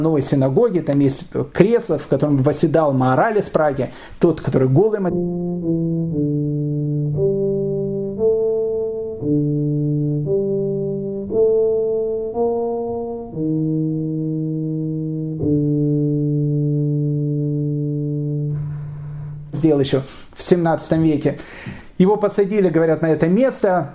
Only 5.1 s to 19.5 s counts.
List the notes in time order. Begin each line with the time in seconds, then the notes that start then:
5.10 F3
5.61 E3
6.11 D3
7.15 G3
8.17 A3
9.21 D3
10.25 G3
11.32 A3
12.33 A#3
13.32 D#3
15.42 D3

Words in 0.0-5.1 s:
новой синагоге, там есть кресло, в котором восседал Маораль из Праги, тот, который голым